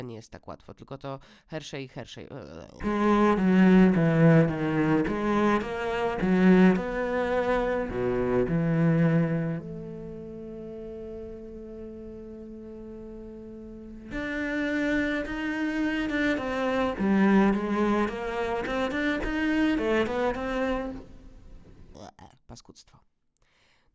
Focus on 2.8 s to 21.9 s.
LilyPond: \new Staff \with { instrumentName = "cello" } { \time 4/4 \tempo 4 = 106 gis4 fis4 e4 dis4 | gis4 ais4 fis4 b4~ | b4 b,4 e2 | a1~ |
a1 | d'2 dis'4. d'8 | c'4 g4 gis4 ais4 | c'8 d'8 dis'4 a8 b8 c'4 | }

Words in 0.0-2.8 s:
nie jest tak łatwo, tylko to Hershey i Hershey.